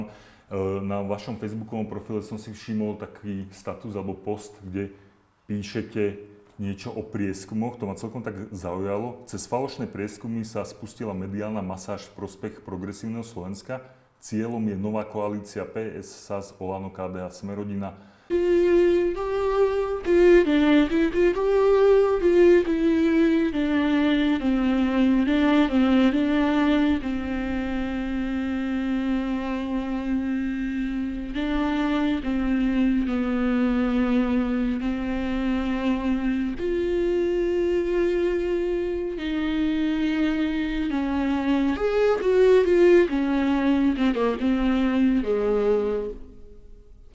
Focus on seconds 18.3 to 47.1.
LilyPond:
\new Staff \with { instrumentName = "viola" } { \time 4/4 \tempo 4 = 69 f'4 g'4 f'8 d'8 e'16 f'16 g'8~ | g'8 f'8 e'4 d'4 c'4 | d'8 c'8 d'4 c'2~ | c'2. d'4 |
c'4 b2 c'4~ | c'4 f'2. | dis'2 cis'4 gis'8 fis'8 | f'8 cis'4 c'16 ais16 c'4 gis4 | }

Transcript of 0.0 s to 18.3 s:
E, na vašom facebookovom profile som si všimol taký status alebo post, kde píšete, niečo o prieskumoch, to ma celkom tak zaujalo. Cez falošné prieskumy sa spustila mediálna masáž v prospech progresívneho Slovenska. Cieľom je nová koalícia PS, SAS, Olano, KDA, Smerodina.